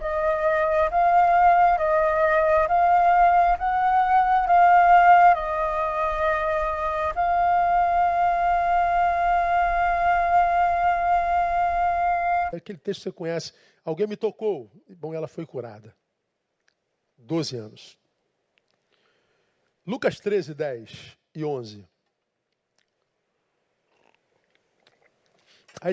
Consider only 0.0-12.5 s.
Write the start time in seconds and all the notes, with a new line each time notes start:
0.00 D#5
0.90 F5
1.78 D#5
2.67 F5
3.58 F#5
4.47 F5
5.34 D#5
7.15 F5